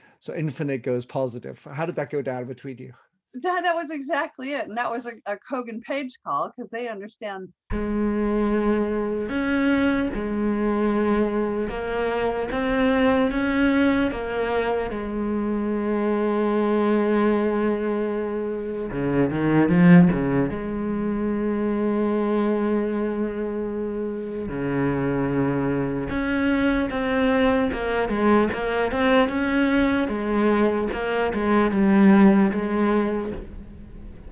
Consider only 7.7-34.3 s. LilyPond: \new Staff \with { instrumentName = "cello" } { \time 4/4 \tempo 4 = 75 gis2 cis'4 gis4~ | gis4 ais4 c'4 cis'4 | ais4 gis2.~ | gis2 cis8 dis8 f8 cis8 |
gis1~ | gis4 cis2 cis'4 | c'4 ais8 gis8 ais8 c'8 cis'4 | gis4 ais8 gis8 g4 gis4 | }